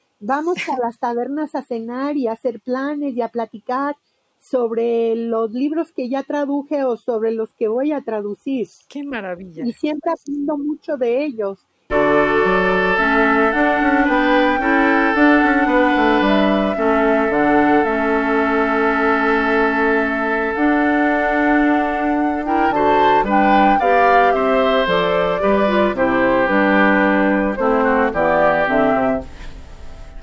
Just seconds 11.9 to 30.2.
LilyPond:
<<
  \new Staff \with { instrumentName = "flute" } { \time 4/4 \tempo 4 = 111 d''2 e''4 fis''4 | g''2 fis''2 | e''2 fis''4 e''4~ | e''1 |
fis''2.~ fis''8 g''8 | a''4 g''4 f''4 e''4 | d''2 c''4 b'4~ | b'4 c''4 d''4 e''4 | }
  \new Staff \with { instrumentName = "oboe" } { \time 4/4 a'1 | b'4 a'2 b'4~ | b'4 a'2.~ | a'1~ |
a'2.~ a'8 ais'8 | c''4 b'4 d''4 c''4~ | c''4 b'4 g'2~ | g'4 e'8 fis'8 g'2 | }
  \new Staff \with { instrumentName = "clarinet" } { \time 4/4 fis'2 cis'4 d'4~ | d'4 e'4 d'2~ | d'4 cis'4 d'4 cis'4~ | cis'1 |
d'2.~ d'8 e'8 | fis'4 d'4 g'2 | a'4 g'8 f'8 e'4 d'4~ | d'4 c'4 b4 c'4 | }
  \new Staff \with { instrumentName = "bassoon" } { \time 4/4 d4 fis4 a4 d'8 cis'8 | b4 cis'4 d'8 cis'8 b8 a8 | g4 a4 d4 a4~ | a1 |
d'1 | d4 g4 b4 c'4 | f4 g4 c4 g4~ | g4 a4 e4 d8 c8 | }
>>